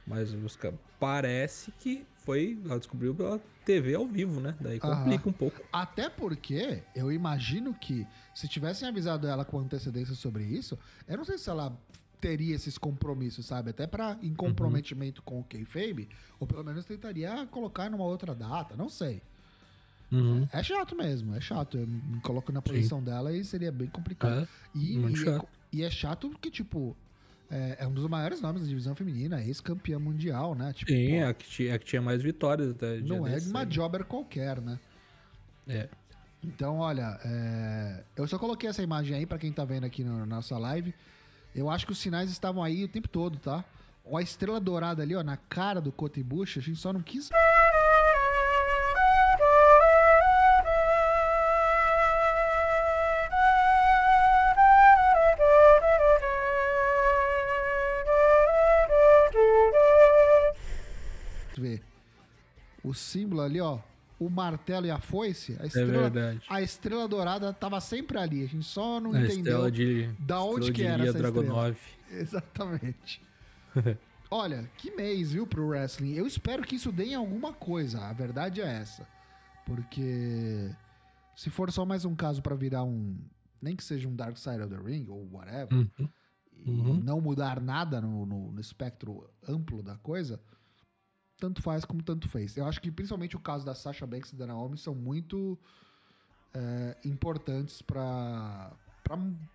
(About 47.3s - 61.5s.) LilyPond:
\new Staff \with { instrumentName = "flute" } { \time 4/4 \tempo 4 = 145 e''4 dis''4 cis''2 | fis''4 d''4 e''4 fis''4 | e''1~ | e''2~ e''8 fis''4.~ |
fis''4. g''4 fis''8 e''8 d''8~ | d''8 e''8 d''8 cis''2~ cis''8~ | cis''2 d''4 e''4 | d''4 a'4 d''2 | }